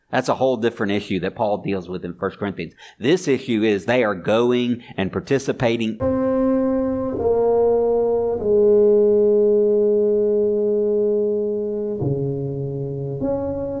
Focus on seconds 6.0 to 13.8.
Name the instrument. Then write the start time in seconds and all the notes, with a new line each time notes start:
tuba
6.00 C4
7.18 A#3
8.39 G#3
12.01 C#3
13.20 C#4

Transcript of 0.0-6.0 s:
That's a whole different issue that Paul deals with in 1 Corinthians. This issue is they are going and participating